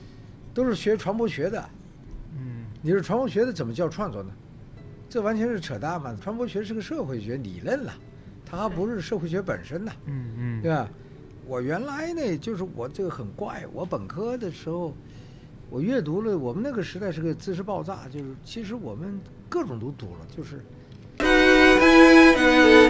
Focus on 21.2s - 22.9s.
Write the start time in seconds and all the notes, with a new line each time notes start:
21.20 D#4 F#4 B4 F#5
21.79 E4 G#5
22.34 B3 D#4 F#5
22.62 A4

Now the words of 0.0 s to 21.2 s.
都是学传播学的。你说传播学的怎么叫创作呢？这完全是扯淡嘛！传播学是个社会学理论了，它还不是社会学本身呐。嗯嗯，对吧？我原来呢，就是我这个很怪。我本科的时候，我阅读了我们那个时代是个知识爆炸，就是其实我们各种都读了，就是